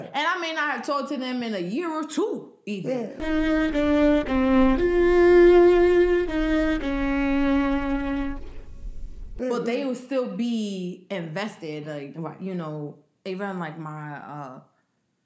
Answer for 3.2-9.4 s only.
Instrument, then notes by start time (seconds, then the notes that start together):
viola
3.20 D#4
3.72 D4
4.27 C4
4.78 F4
6.28 D#4
6.81 C#4